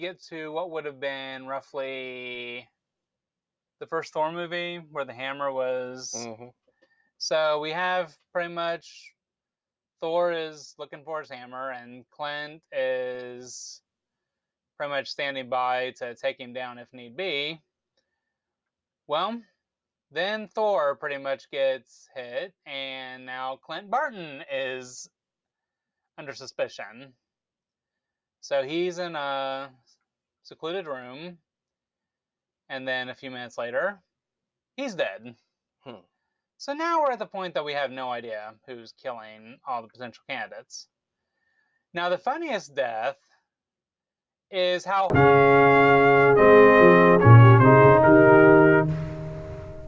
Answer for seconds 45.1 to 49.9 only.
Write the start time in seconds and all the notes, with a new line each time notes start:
45.10 C#3 C#4 G#4 F5
46.35 G#3 C4 D#5
46.79 F3
47.20 A#2 C#4 C#5
47.40 G4
47.59 C3 D#4 G#4 C5
47.83 C#3
48.03 D#3 G4 A#4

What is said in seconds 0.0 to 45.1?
get to what would have been roughly the first Thor movie where the hammer was Mhm. so we have pretty much Thor is looking for his hammer, and Clint is pretty much standing by to take him down if need be. Well, then Thor pretty much gets hit, and now Clint Barton is under suspicion. So he's in a secluded room, and then a few minutes later, he's dead. Hmm. So now we're at the point that we have no idea who's killing all the potential candidates. Now, the funniest death is how